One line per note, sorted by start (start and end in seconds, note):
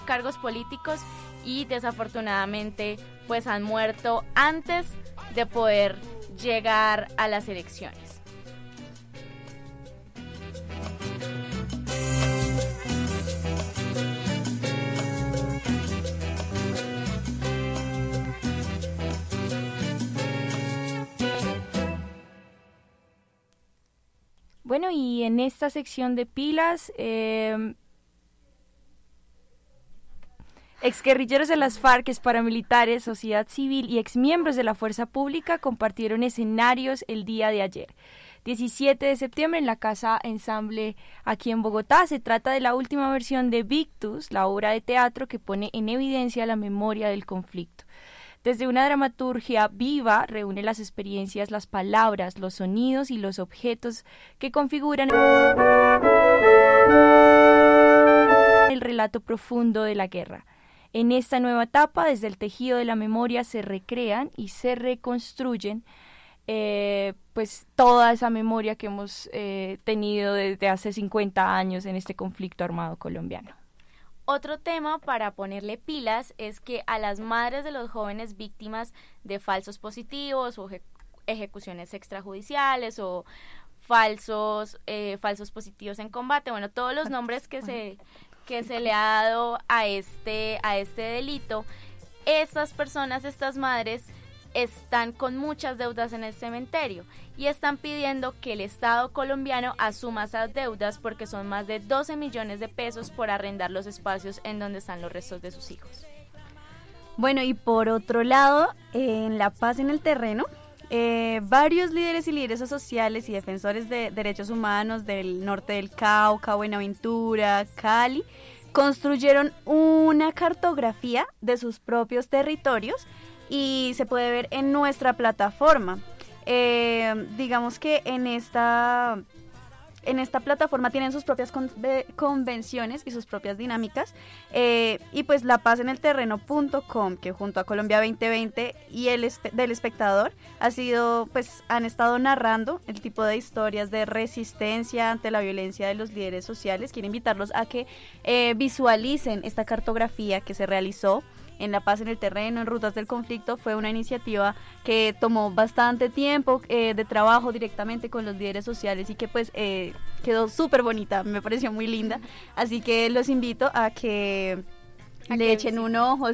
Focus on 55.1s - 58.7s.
55.10 55.53 A#3
55.10 55.54 C#4
55.10 55.56 C#5
55.10 55.55 F#5
55.56 55.99 B3
55.56 56.01 F#4
55.56 56.01 B4
55.56 56.00 D5
56.01 56.40 C#4
56.01 56.42 E4
56.01 56.20 A4
56.01 56.88 E5
56.20 56.42 B4
56.40 56.83 A3
56.40 58.70 A4
56.40 56.87 C#5
56.85 58.27 D4
56.85 58.27 D5
56.85 58.06 F#5
58.06 58.27 G5
58.27 58.70 C#4
58.27 58.70 E5
58.27 58.70 A5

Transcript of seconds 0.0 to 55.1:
cargos políticos y desafortunadamente pues han muerto antes de poder llegar a las elecciones. Bueno, y en esta sección de pilas, eh, exguerrilleros de las FARC, paramilitares, sociedad civil y exmiembros de la fuerza pública compartieron escenarios el día de ayer. 17 de septiembre en la Casa Ensamble aquí en Bogotá. Se trata de la última versión de Victus, la obra de teatro que pone en evidencia la memoria del conflicto. Desde una dramaturgia viva reúne las experiencias, las palabras, los sonidos y los objetos que configuran